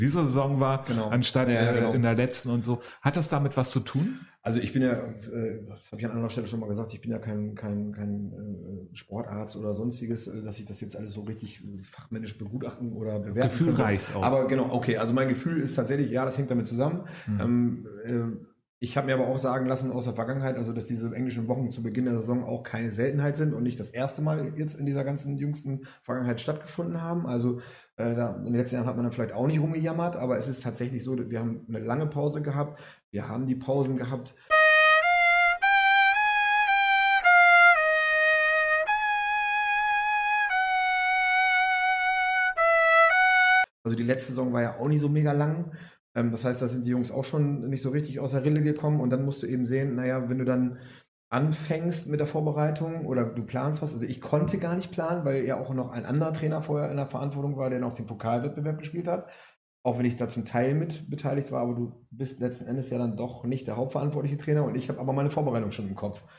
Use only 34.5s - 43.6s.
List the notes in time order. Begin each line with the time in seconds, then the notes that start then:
34.50 D#5
35.02 F5
35.61 G5
36.14 G#5
36.67 G5
37.24 F5
37.75 D#5
38.86 G#5
40.49 F#5
42.56 E5
43.10 F#5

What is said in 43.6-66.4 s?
Also die letzte Saison war ja auch nicht so mega lang. Ähm, das heißt, da sind die Jungs auch schon nicht so richtig aus der Rille gekommen und dann musst du eben sehen, naja, wenn du dann anfängst mit der Vorbereitung oder du planst was. Also ich konnte gar nicht planen, weil ja auch noch ein anderer Trainer vorher in der Verantwortung war, der noch den Pokalwettbewerb gespielt hat. Auch wenn ich da zum Teil mit beteiligt war, aber du bist letzten Endes ja dann doch nicht der hauptverantwortliche Trainer und ich habe aber meine Vorbereitung schon im Kopf